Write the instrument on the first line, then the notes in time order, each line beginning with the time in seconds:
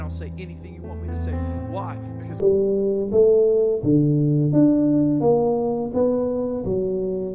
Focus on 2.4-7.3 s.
tuba
2.40 G3
3.11 A3
3.83 D3
4.52 D4
5.20 A#3
5.93 B3
6.64 F#3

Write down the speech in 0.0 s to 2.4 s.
I'll say anything you want me to say. Why? Because,